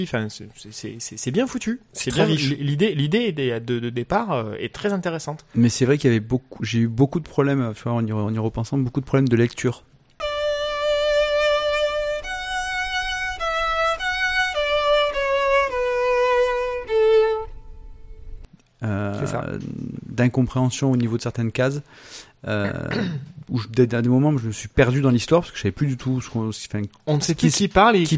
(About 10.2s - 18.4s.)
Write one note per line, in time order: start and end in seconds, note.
10.20 12.22 D5
12.23 13.38 F#5
13.39 13.97 E5
13.99 14.54 F#5
14.54 15.12 D5
15.13 15.69 C#5
15.69 16.85 B4
16.87 17.45 A4